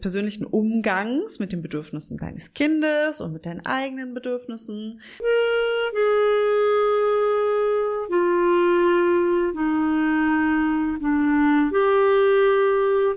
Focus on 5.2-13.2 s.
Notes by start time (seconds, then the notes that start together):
5.20 A#4
5.92 G#4
8.09 F4
9.52 D#4
11.00 D4
11.71 G4